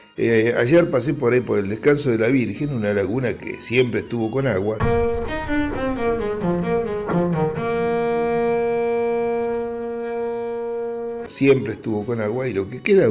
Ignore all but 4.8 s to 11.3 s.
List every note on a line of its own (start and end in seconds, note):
4.80 5.23 A#3
5.28 5.47 D#4
5.47 5.70 D4
5.75 5.96 C4
5.96 6.19 A#3
6.19 6.41 G#3
6.41 6.62 F3
6.62 6.85 A#3
6.85 7.08 G#3
7.12 7.33 F3
7.33 7.56 D#3
7.57 11.26 A#3